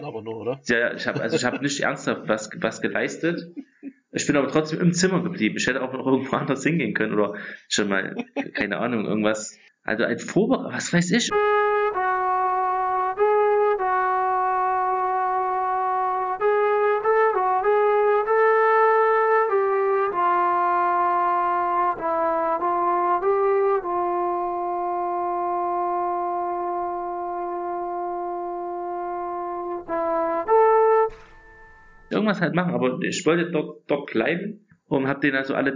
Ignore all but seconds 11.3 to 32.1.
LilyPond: \new Staff \with { instrumentName = "trombone" } { \time 4/4 \tempo 4 = 97 gis'4 fis'2 gis'4 | fis'1~ | fis'16 gis'4 a'8 fis'8 gis'4 a'8.~ | a'4~ a'16 g'4 f'4.~ f'16~ |
f'4~ f'16 e'4 f'4 g'8.~ | g'16 f'2.~ f'8.~ | f'1~ | f'2 e'4 a'4 | }